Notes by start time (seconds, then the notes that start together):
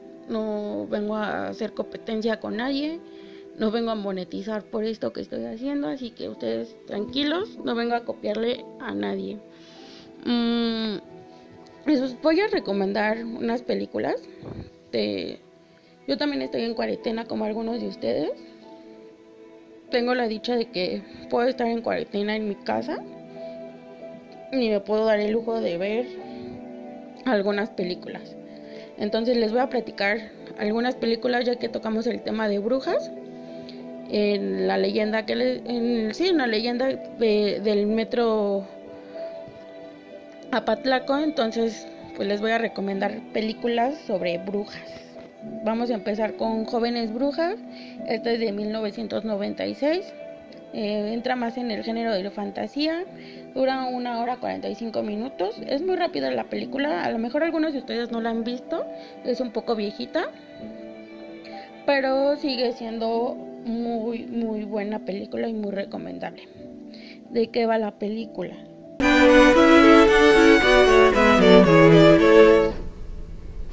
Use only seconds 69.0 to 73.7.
69.00 B3 D4 B4 G5
69.28 F#5
69.54 C#4 E4 E5
69.81 A4
70.07 D4 F#5
70.34 C#4 E4
70.61 B3 F#4 D5
70.85 A3 C#5
71.12 G#3 B3 B4 E5
71.38 F#3 A4 D5
71.64 E3 E4 G#4 C#5
71.92 D5
72.17 A3 A4 C#5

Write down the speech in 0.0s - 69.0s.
no vengo a hacer competencia con nadie, no vengo a monetizar por esto que estoy haciendo, así que ustedes tranquilos, no vengo a copiarle a nadie. Mm, les voy a recomendar unas películas yo también estoy en cuarentena como algunos de ustedes. Tengo la dicha de que puedo estar en cuarentena en mi casa y me puedo dar el lujo de ver algunas películas. Entonces les voy a platicar algunas películas ya que tocamos el tema de brujas. En la leyenda que le, en, sí, en la leyenda del metro Apatlaco, entonces pues les voy a recomendar películas sobre brujas. Vamos a empezar con Jóvenes Brujas. Esta es de 1996. Eh, entra más en el género de la fantasía. Dura una hora 45 minutos. Es muy rápida la película. A lo mejor algunos de ustedes no la han visto. Es un poco viejita. Pero sigue siendo muy, muy buena película y muy recomendable. ¿De qué va la película?